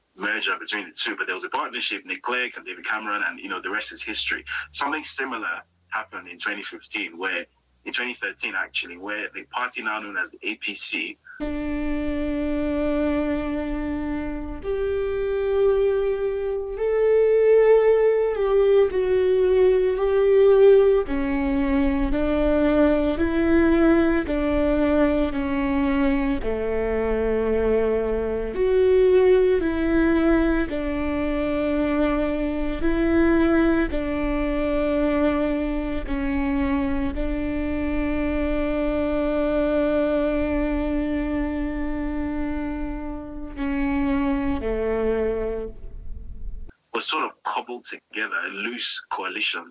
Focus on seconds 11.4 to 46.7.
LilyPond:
\new Staff \with { instrumentName = "viola" } { \time 4/4 \tempo 4 = 56 d'2. g'4~ | g'4 a'4. g'8 fis'4 | g'4 cis'4 d'4 e'4 | d'4 cis'4 a2 |
fis'4 e'4 d'2 | e'4 d'2 cis'4 | d'1~ | d'2 cis'4 a4 | }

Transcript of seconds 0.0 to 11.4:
merger between the two. But there was a partnership, Nick Clegg and David Cameron, and you know the rest is history. Something similar happened in 2015, where in 2013 actually, where the party now known as the APC